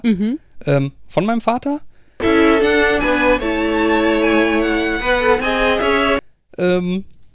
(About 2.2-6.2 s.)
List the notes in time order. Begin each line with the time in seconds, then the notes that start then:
2.20 C#4 E4 A4 E5
2.59 D4 F#5
2.99 B3 B4 G#5
3.39 A3 E4 C#5 A5
4.21 G#5
4.61 F#5
4.99 B3 B4
5.20 A4
5.39 C4 G#4 D#5 G#5
5.78 C#4 C#5 E5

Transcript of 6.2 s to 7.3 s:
ähm,